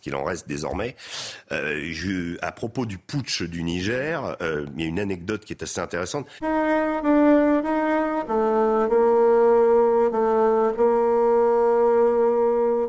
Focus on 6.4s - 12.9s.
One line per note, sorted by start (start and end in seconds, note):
6.41 7.02 D#4
7.02 7.63 D4
7.63 8.25 D#4
8.28 8.89 A3
8.89 10.11 A#3
10.11 10.72 A3
10.76 12.88 A#3